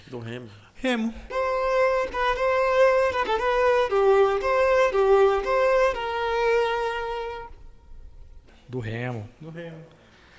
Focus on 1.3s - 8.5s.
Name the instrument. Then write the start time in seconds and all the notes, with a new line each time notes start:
violin
1.30 C5
2.13 B4
2.36 C5
3.12 B4
3.26 A4
3.38 B4
3.89 G4
4.41 C5
4.92 G4
5.44 C5
5.94 A#4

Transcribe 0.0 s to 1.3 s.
Do Remo. Remo.